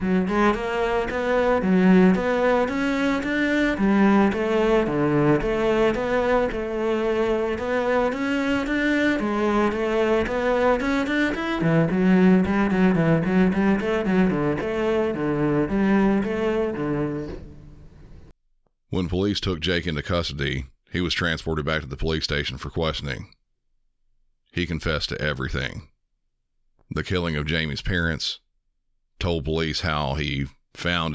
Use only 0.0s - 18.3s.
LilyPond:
\new Staff \with { instrumentName = "cello" } { \time 4/4 \tempo 4 = 111 fis8 gis8 ais4 b4 fis4 | b4 cis'4 d'4 g4 | a4 d4 a4 b4 | a2 b4 cis'4 |
d'4 gis4 a4 b4 | cis'8 d'8 e'8 e8 fis4 g8 fis8 | e8 fis8 g8 a8 fis8 d8 a4 | d4 g4 a4 d4 | }